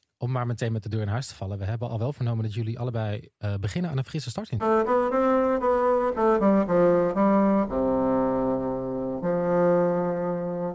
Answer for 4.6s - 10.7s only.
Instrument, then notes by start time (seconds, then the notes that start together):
bassoon
4.60 A3
4.85 B3
5.10 C4
5.60 B3
6.16 A3
6.39 G3
6.67 F3
7.14 G3
7.68 C3
9.21 F3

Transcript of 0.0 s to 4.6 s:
om maar meteen met de deur in huis te vallen. We hebben al wel vernomen dat jullie allebei eh, beginnen aan een frisse start in